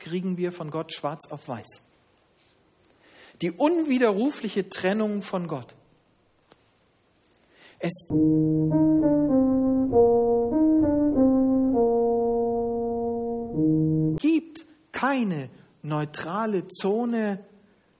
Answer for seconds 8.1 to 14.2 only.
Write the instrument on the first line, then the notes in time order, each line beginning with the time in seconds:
tuba
8.10 D#3
8.70 D#4
9.02 D4
9.28 C4
9.92 A#3
10.51 D#4
10.82 D4
11.15 C4
11.73 A#3
13.53 D#3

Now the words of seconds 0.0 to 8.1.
kriegen wir von Gott schwarz auf weiß. Die unwiderrufliche Trennung von Gott. Es